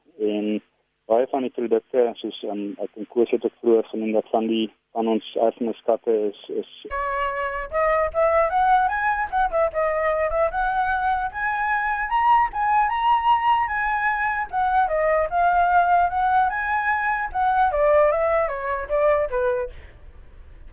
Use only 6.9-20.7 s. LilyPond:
\new Staff \with { instrumentName = "flute" } { \time 4/4 \tempo 4 = 150 cis''2 dis''4 e''4 | fis''4 gis''4 fis''8 e''8 dis''4~ | dis''8 e''8 fis''2 gis''4~ | gis''4 ais''4 gis''4 ais''4~ |
ais''4 gis''2 fis''4 | dis''4 f''2 fis''4 | gis''2 fis''4 d''4 | e''4 cis''4 d''4 b'4 | }